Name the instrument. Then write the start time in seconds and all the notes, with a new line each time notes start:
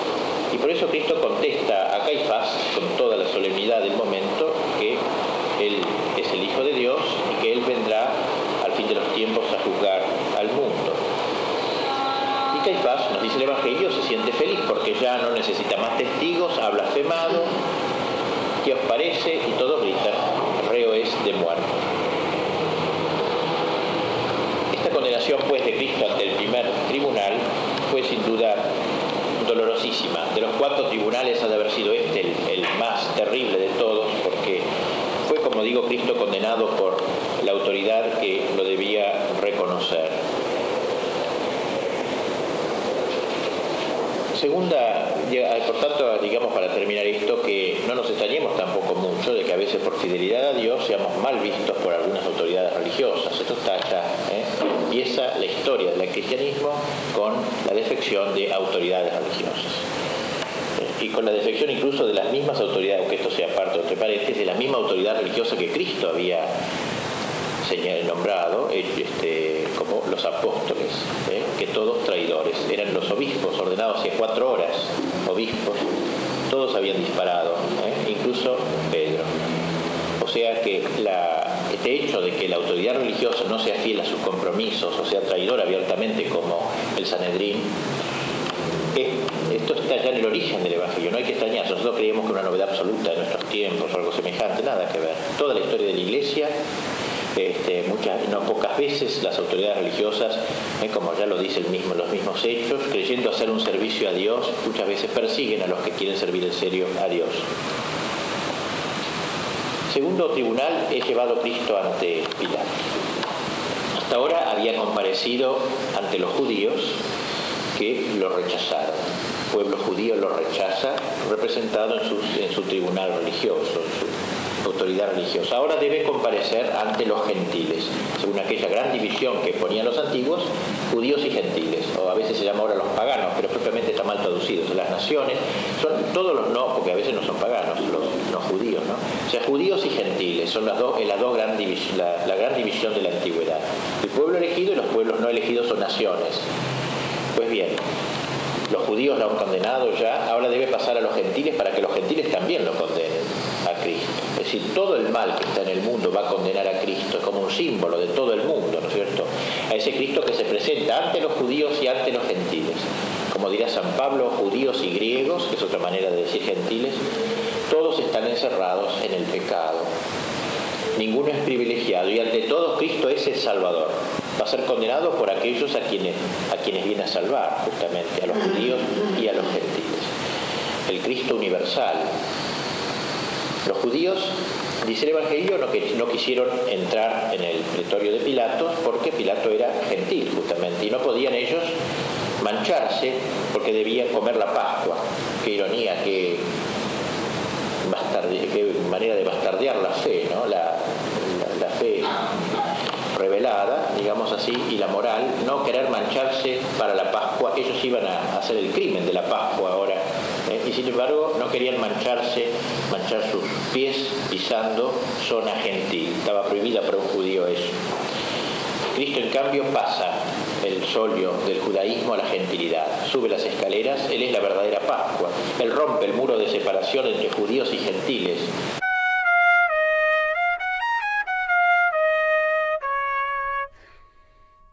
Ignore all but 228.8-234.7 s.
trumpet
228.80 F#5
229.24 F5
229.68 D#5
230.34 F5
230.59 F#5
230.80 A#5
231.01 G#5
231.26 F#5
231.47 F5
231.92 D#5
232.81 C#5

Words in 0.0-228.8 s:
Y por eso Cristo contesta a Caifás, con toda la solemnidad del momento, que Él es el Hijo de Dios y que Él vendrá al fin de los tiempos a juzgar al mundo. Caifás, nos dice el Evangelio, se siente feliz porque ya no necesita más testigos, ha blasfemado, ¿qué os parece? Y todos gritan, reo es de muerte. Esta condenación pues de Cristo ante el primer tribunal fue sin duda dolorosísima. De los cuatro tribunales ha de haber sido este el, el más terrible de todos porque fue, como digo, Cristo condenado por la autoridad que lo debía reconocer. Segunda, por tanto, digamos para terminar esto, que no nos extrañemos tampoco mucho de que a veces por fidelidad a Dios seamos mal vistos por algunas autoridades religiosas. Esto está ya, ¿eh? empieza la historia del cristianismo con la defección de autoridades religiosas y con la defección incluso de las mismas autoridades, aunque esto sea parte entre paréntesis, de la misma autoridad religiosa que Cristo había nombrado este, como los apóstoles, ¿eh? Todos traidores, eran los obispos, ordenados hace cuatro horas, obispos, todos habían disparado, ¿eh? incluso Pedro. O sea que este hecho de que la autoridad religiosa no sea fiel a sus compromisos, o sea traidor abiertamente como el Sanedrín, esto está ya en el origen del Evangelio, no hay que extrañarse. Nosotros creíamos que una novedad absoluta de nuestros tiempos o algo semejante, nada que ver. Toda la historia de la Iglesia Este, muchas, no pocas veces las autoridades religiosas, eh, como ya lo dicen mismo, los mismos hechos, creyendo hacer un servicio a Dios, muchas veces persiguen a los que quieren servir en serio a Dios. Segundo tribunal es llevado Cristo ante Pilato. Hasta ahora había comparecido ante los judíos que lo rechazaron. El pueblo judío lo rechaza representado en su tribunal religioso, autoridad religiosa. Ahora debe comparecer ante los gentiles, según aquella gran división que ponían los antiguos, judíos y gentiles, o a veces se llama ahora los paganos, pero propiamente está mal traducido. Las naciones son todos los no, porque a veces no son paganos, los, judíos, ¿no? O sea, judíos y gentiles son las dos, la, dos gran la, la gran división de la antigüedad. El pueblo elegido y los pueblos no elegidos son naciones. Pues bien, los judíos lo han condenado ya, ahora debe pasar a los gentiles para que los gentiles también lo condenen decir, todo el mal que está en el mundo va a condenar a Cristo, como un símbolo de todo el mundo, ¿no es cierto? A ese Cristo que se presenta ante los judíos y ante los gentiles. Como dirá San Pablo, judíos y griegos, que es otra manera de decir gentiles, todos están encerrados en el pecado ninguno es privilegiado y ante todo Cristo es el Salvador. Va a ser condenado por aquellos a quienes, a quienes viene a salvar, justamente, a los judíos y a los gentiles. El Cristo universal. Los judíos, dice el Evangelio, no, no quisieron entrar en el pretorio de Pilato porque Pilato era gentil, justamente, y no podían ellos mancharse porque debían comer la Pascua. Qué ironía, qué, manera de bastardear la fe, ¿no? la, fe revelada, digamos así, y la moral, no querer mancharse para la Pascua, ellos iban a hacer el crimen de la Pascua ahora, ¿eh? y sin embargo no querían mancharse, manchar sus pies pisando zona gentil, estaba prohibida para un judío eso. Cristo en cambio pasa el solio del judaísmo a la gentilidad, sube las escaleras, Él es la verdadera Pascua, Él rompe el muro de separación entre judíos y gentiles,